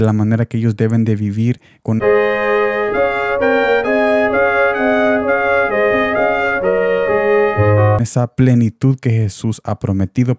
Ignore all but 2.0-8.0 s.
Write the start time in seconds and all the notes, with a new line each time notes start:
2.00 G#3 G#4 C5 D#5
2.92 C#4 C#5 F5
3.39 C4 A#4 G5
3.62 A#3
3.83 C4 G#4 D#5 G#5
4.29 C#4 C#5 F5
4.73 C4 D#5 F#5
5.22 C#4 C#5 F5
5.68 G#3 C5 D#5
5.91 C4 D#5
6.15 C#4 F5
6.40 C#5
6.60 F#3 A#4 D#5
7.07 G#3 G#4
7.56 G#2 C5
7.76 F#4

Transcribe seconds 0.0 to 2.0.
la manera que ellos deben de vivir con